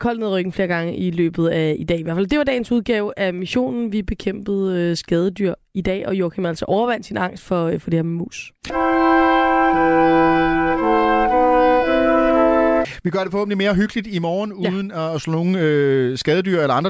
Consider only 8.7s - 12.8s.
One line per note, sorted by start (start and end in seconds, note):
8.70 11.27 E4
8.70 9.72 E4
8.70 9.74 C5
8.70 10.79 G5
9.72 10.76 E3
9.72 10.76 B4
10.76 11.29 A3
10.76 11.28 C5
10.76 11.82 F#5
11.27 11.80 B3
11.27 11.78 D#4
11.27 12.33 B4
11.81 12.85 C4
11.81 12.84 E4
11.81 12.85 E5
12.34 12.85 A4